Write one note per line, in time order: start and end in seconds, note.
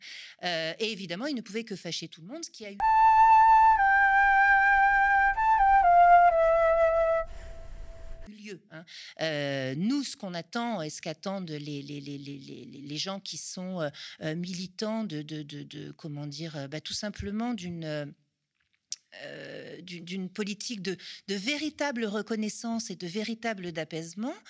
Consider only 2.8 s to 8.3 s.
2.80 3.77 A5
3.77 5.34 G5
5.35 5.58 A5
5.58 5.82 G5
5.82 6.30 F5
6.30 7.27 E5